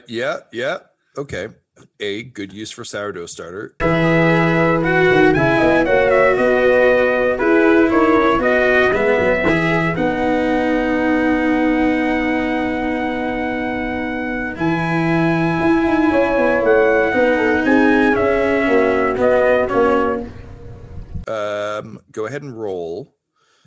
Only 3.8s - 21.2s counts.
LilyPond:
<<
  \new Staff \with { instrumentName = "trumpet" } { \time 4/4 \tempo 4 = 117 e''2 fis''4 gis''4 | fis''8 e''8 dis''2 b'4 | cis''4 dis''4 e''2 | fis''1~ |
fis''1~ | fis''4 gis''2.~ | gis''4 fis''2 gis''4 | e''2 dis''4 cis''4 | }
  \new Staff \with { instrumentName = "horn" } { \time 4/4 b'2. e''8 dis''8 | cis''4 b'2 gis'4 | ais'4 b'2.~ | b'1~ |
b'1~ | b'1 | cis''2 b'8 a'8 gis'4~ | gis'4 fis'2. | }
  \new Staff \with { instrumentName = "cello" } { \time 4/4 gis'2 fis'4 e'4 | fis'2. e'4~ | e'4 fis'4 b4 gis'4 | dis'1~ |
dis'1~ | dis'4 e'2.~ | e'2 dis'2 | cis'2 b4 cis'4 | }
  \new Staff \with { instrumentName = "tuba" } { \time 4/4 e2~ e8 dis8 cis8 b8 | ais4 b2 e'4 | dis'8 cis'8 b4 gis8 fis8 e4 | b1~ |
b1~ | b4 e2 e'8 dis'8 | cis'8 b8 a4 b4 c'4 | cis'4 ais4 b4 ais4 | }
>>